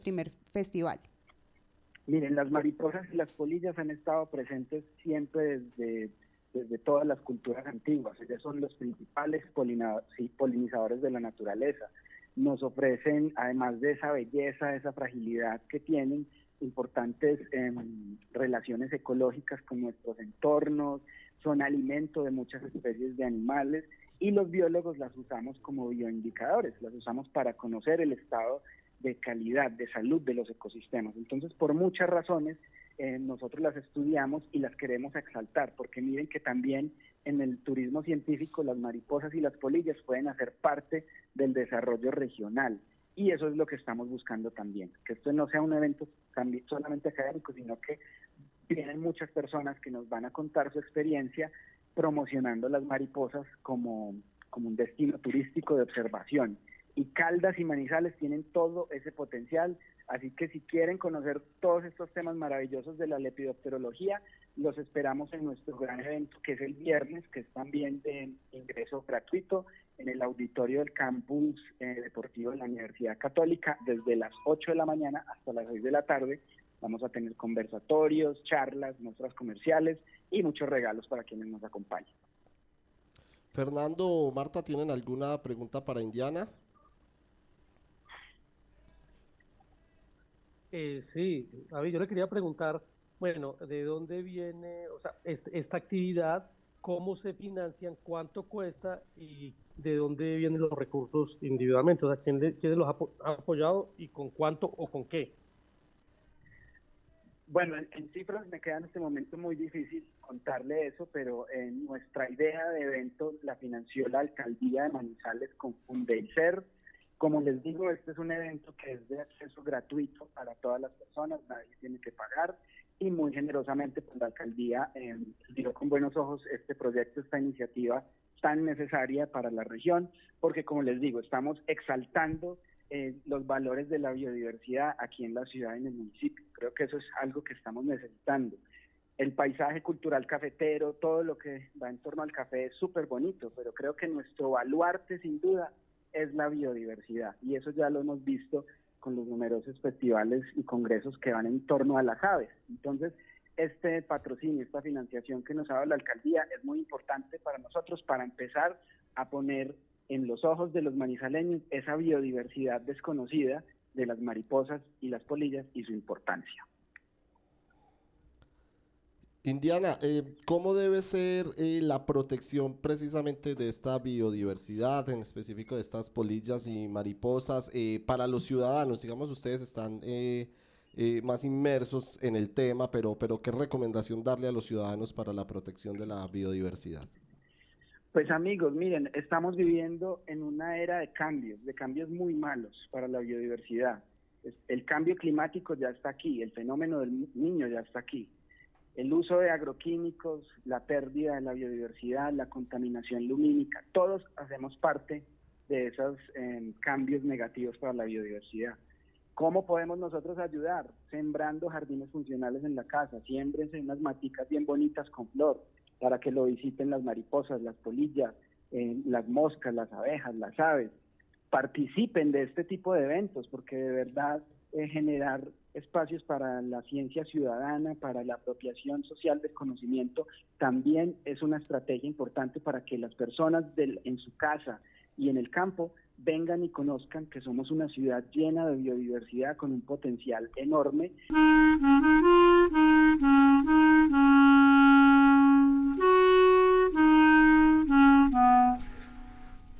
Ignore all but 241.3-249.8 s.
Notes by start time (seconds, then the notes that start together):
241.30 D#4
241.78 C#4
241.99 D#4
242.21 F4
242.70 D#4
243.17 C#4
243.63 D#4
244.08 C#4
245.97 F#4
246.91 D#4
247.85 C#4
248.29 B3